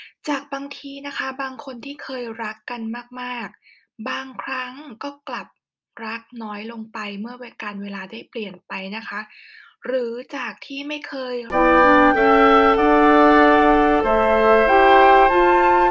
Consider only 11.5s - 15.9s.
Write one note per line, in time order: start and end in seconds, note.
11.50 12.13 B3
11.50 11.82 E4
11.50 12.14 D5
11.50 12.75 G5
11.82 12.14 D4
12.13 12.76 C#4
12.13 14.66 A4
12.13 12.77 E5
12.75 14.03 D4
12.75 14.03 D5
12.75 14.01 F#5
14.03 14.66 A3
14.03 15.91 C5
14.03 14.67 E5
14.66 15.29 E4
14.66 15.29 G4
14.66 15.28 G5
15.28 15.91 F4
15.28 15.91 A5